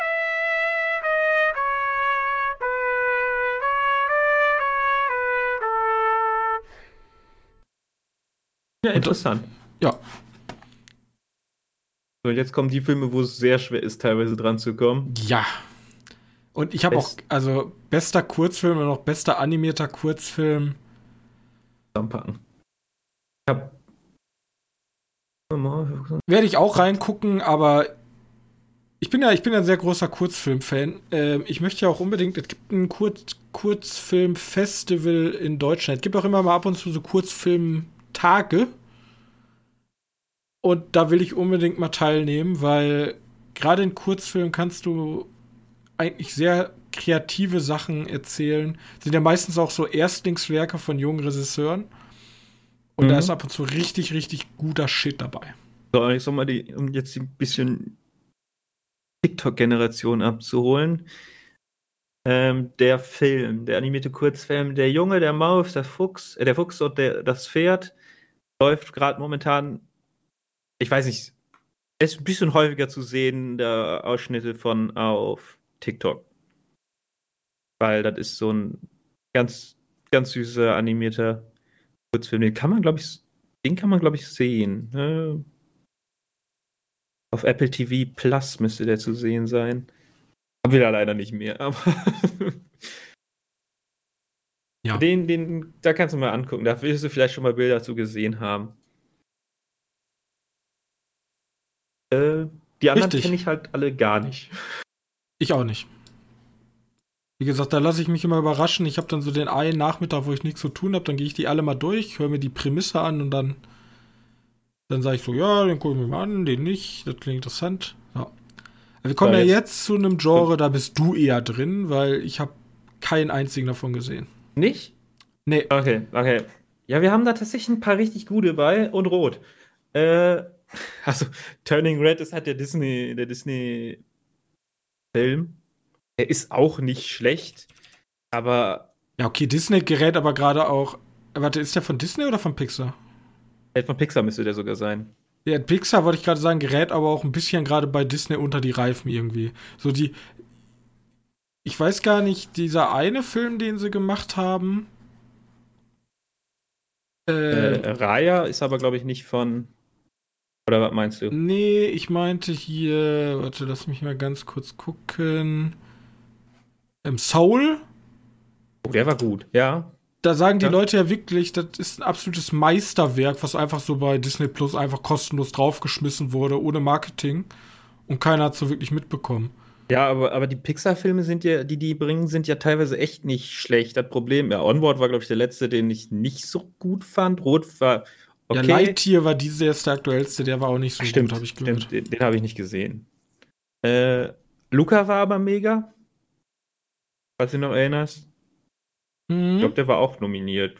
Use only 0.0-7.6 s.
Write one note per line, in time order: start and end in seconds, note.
0.00 1.02 E5
1.02 1.53 D#5
1.54 2.56 C#5
2.60 3.61 B4
3.61 4.08 C#5
4.08 4.59 D5
4.59 5.08 C#5
5.08 5.59 B4
5.61 6.63 A4